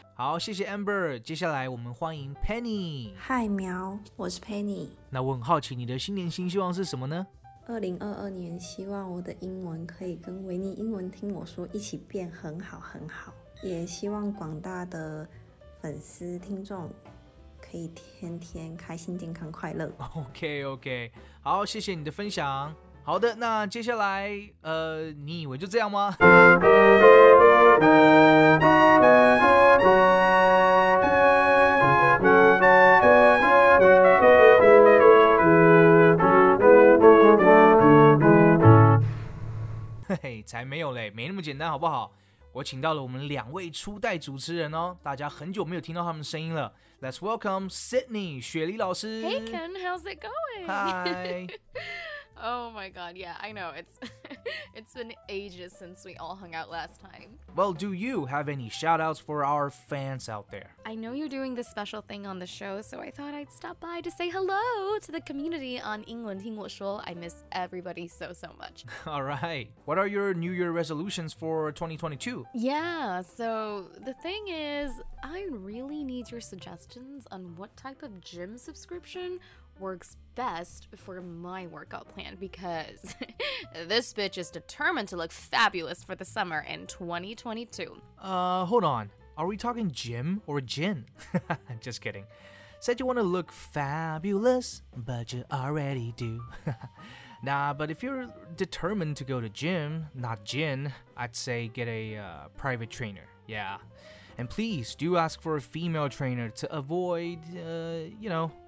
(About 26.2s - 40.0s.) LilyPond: <<
  \new Staff \with { instrumentName = "trumpet" } { \time 4/4 \tempo 4 = 150 f''4 dis''2 d''4 | g''2 ais''4 gis''4~ | gis''4 ais''2. | gis''2. fis''4 |
a''4 gis''2 fis''8 e''8 | dis''4 e''8 dis''8 cis''4 b'4~ | b'4 a'4 b'4 cis''4 | d''4 cis''4 b'4 a'4 | }
  \new Staff \with { instrumentName = "horn" } { \time 4/4 a'4 ais'4 c''4 ais'4~ | ais'2 dis''2 | cis''1~ | cis''2~ cis''8 b'8 a'4 |
cis''4 d''4 cis''2 | b'2~ b'8 a'8 gis'4~ | gis'4 fis'4 e'2 | d'4 a'4 e'2 | }
  \new Staff \with { instrumentName = "trombone" } { \time 4/4 c'4 g'4 f'2 | dis'2 fis'2 | f'4 fis'2.~ | fis'2 f'4 cis'4 |
fis'2 f'4 fis'4~ | fis'4 e'2.~ | e'4 cis'4 b4 a8 gis8 | a2 gis4 cis'4 | }
  \new Staff \with { instrumentName = "tuba" } { \time 4/4 f4 g4 a4 ais4 | dis2 dis'4 b4 | cis'4 fis2. | cis'2 cis4 fis4~ |
fis4 b4 cis'4 fis4 | b8 a8 gis4 a4 e4~ | e4 fis4 gis4 a4 | fis4 d4 e4 a,4 | }
>>